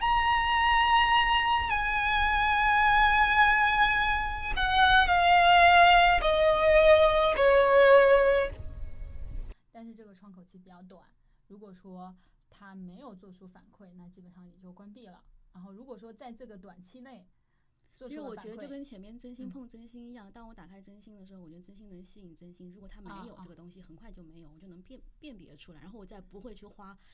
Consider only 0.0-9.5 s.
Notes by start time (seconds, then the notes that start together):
0.00 A#5
1.69 G#5
4.56 F#5
5.07 F5
6.21 D#5
7.36 C#5